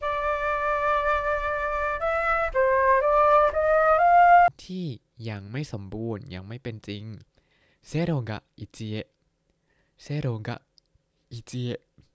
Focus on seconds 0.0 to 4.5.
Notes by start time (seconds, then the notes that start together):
0.01 D5
2.00 E5
2.54 C5
3.01 D5
3.52 D#5
3.98 F5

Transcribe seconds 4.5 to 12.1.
ที่ยังไม่สมบูรณ์ยังไม่เป็นจริงเซโรกะอิจิเอะเซโรกะอิจิเอะ